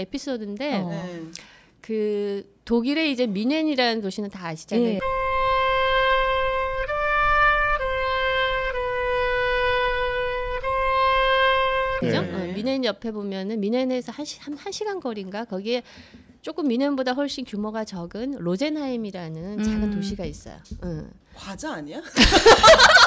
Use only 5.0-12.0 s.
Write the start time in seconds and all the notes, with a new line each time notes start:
5.00 C5
6.87 D5
7.79 C5
8.73 B4
10.62 C5